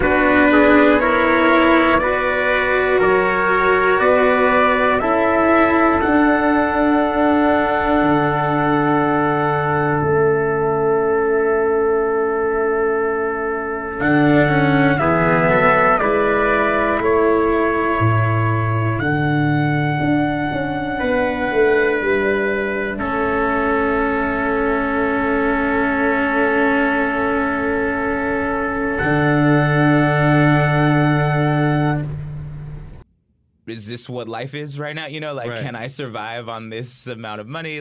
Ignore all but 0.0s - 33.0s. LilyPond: <<
  \new Staff \with { instrumentName = "trumpet" } { \time 4/4 \tempo 4 = 60 b'4 cis''4 d''4 cis''4 | d''4 e''4 fis''2~ | fis''2 e''2~ | e''2 fis''4 e''4 |
d''4 cis''2 fis''4~ | fis''2 e''2~ | e''1~ | e''4 fis''2. | }
  \new Staff \with { instrumentName = "trumpet" } { \time 4/4 fis'8 gis'8 ais'4 b'4 ais'4 | b'4 a'2.~ | a'1~ | a'2. gis'8 a'8 |
b'4 a'2.~ | a'4 b'2 a'4~ | a'1~ | a'1 | }
  \new Staff \with { instrumentName = "cello" } { \time 4/4 d'4 e'4 fis'2~ | fis'4 e'4 d'2~ | d'2 cis'2~ | cis'2 d'8 cis'8 b4 |
e'2. d'4~ | d'2. cis'4~ | cis'1~ | cis'4 d'2. | }
  \new Staff \with { instrumentName = "tuba" } { \time 4/4 b2. fis4 | b4 cis'4 d'2 | d2 a2~ | a2 d4 e8 fis8 |
gis4 a4 a,4 d4 | d'8 cis'8 b8 a8 g4 a4~ | a1~ | a4 d2. | }
>>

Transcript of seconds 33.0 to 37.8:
is this what life is right now? You know, like Right. can I survive on this amount of money?